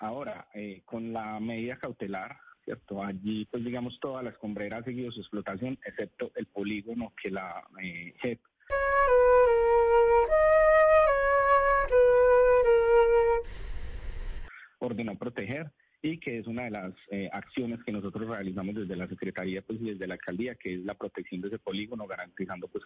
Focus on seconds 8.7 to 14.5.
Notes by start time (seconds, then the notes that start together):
8.70 C#5
9.07 B4
9.46 A#4
10.28 D#5
11.06 C#5
11.90 B4
12.63 A#4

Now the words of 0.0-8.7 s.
Ahora, eh, con la medida cautelar, ¿cierto? Allí, pues digamos, toda la escombrera ha seguido su explotación, excepto el polígono que la eh, JEP